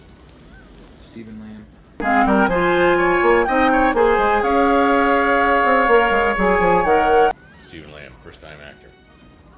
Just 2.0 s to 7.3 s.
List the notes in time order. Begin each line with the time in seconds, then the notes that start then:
2.00 G#3 C4 G#4 F5
2.25 G3 A#4 G5
2.47 F3 F4 C5 G#5
2.97 C#5
3.22 A#3
3.44 C4 D#4 D#5 G5
3.71 C#5
3.93 A#3 G#4 C5 G#5
4.18 G#3
4.42 C#4 C#5 F5
5.64 C4
5.87 A#3 A#4
6.10 G#3
6.36 F#3 G#4 G#5
6.59 F3
6.84 D#3 A#4 F#5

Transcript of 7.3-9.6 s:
Stephen Lamb, first time actor.